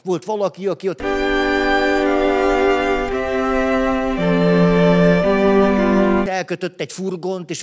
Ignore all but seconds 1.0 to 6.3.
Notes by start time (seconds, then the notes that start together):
1.00 B3 D4 G4 G5
2.05 F5
3.09 C4 E5
4.16 F3 A4 D5
5.21 G3 B3 G4
5.77 F4